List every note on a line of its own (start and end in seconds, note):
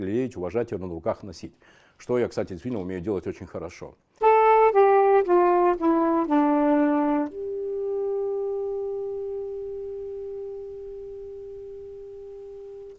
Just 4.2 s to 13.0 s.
4.20 4.71 A4
4.71 5.23 G4
5.23 5.75 F4
5.77 6.26 E4
6.26 7.28 D4
7.28 12.97 G4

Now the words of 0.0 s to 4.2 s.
лелеять, уважать и на руках носить. Что я, кстати, действительно умею делать очень хорошо.